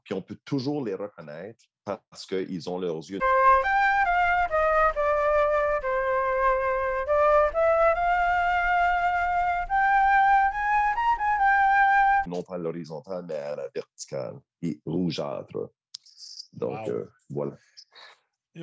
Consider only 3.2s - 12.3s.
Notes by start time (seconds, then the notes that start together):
3.20 C5
3.63 G5
4.05 F5
4.49 D#5
4.95 D5
5.82 C5
7.06 D5
7.53 E5
7.94 F5
9.68 G5
10.51 G#5
10.95 A#5
11.17 G#5
11.38 G5